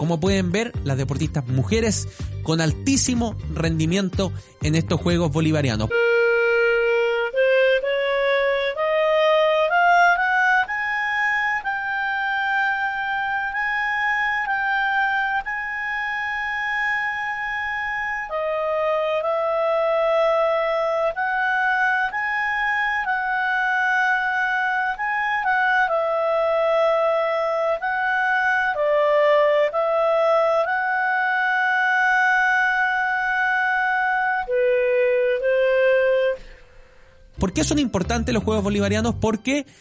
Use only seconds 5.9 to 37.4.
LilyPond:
\new Staff \with { instrumentName = "clarinet" } { \time 4/4 \tempo 4 = 63 ais'4. c''8 cis''4 dis''4 | f''8 fis''8 gis''4 g''2 | gis''4 g''4 gis''2~ | gis''4 dis''4 e''2 |
fis''4 gis''4 fis''2 | gis''8 fis''8 e''2 fis''4 | d''4 e''4 fis''2~ | fis''2 b'4 c''4 | }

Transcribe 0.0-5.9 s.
Como pueden ver, las deportistas mujeres con altísimo rendimiento en estos Juegos Bolivarianos.